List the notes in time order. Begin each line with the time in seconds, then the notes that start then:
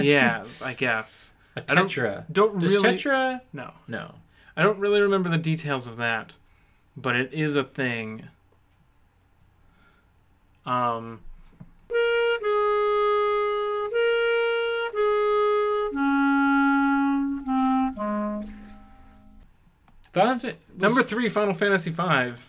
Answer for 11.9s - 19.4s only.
11.90 A#4
12.40 G#4
13.91 A#4
14.93 G#4
15.91 C#4
17.43 C4
17.93 G#3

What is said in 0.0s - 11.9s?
yeah, I guess. a I don't- Tetra. Don't Does really. Tetra? No, No. I don't really remember the details of that, but it is a thing. Um,